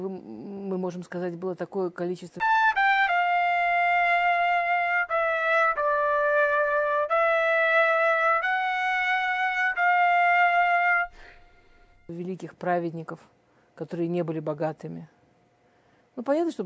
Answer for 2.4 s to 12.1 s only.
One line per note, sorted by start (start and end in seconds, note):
2.40 2.73 A5
2.75 3.08 G5
3.08 5.08 F5
5.09 5.76 E5
5.76 7.09 D5
7.09 8.42 E5
8.42 9.75 F#5
9.76 11.09 F5